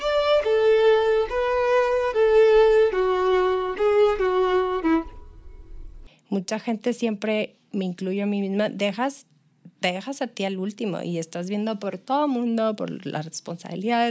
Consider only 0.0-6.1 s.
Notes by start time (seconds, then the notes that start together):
0.00 D5
0.43 A4
1.29 B4
2.13 A4
2.92 F#4
3.77 G#4
4.19 F#4
4.82 E4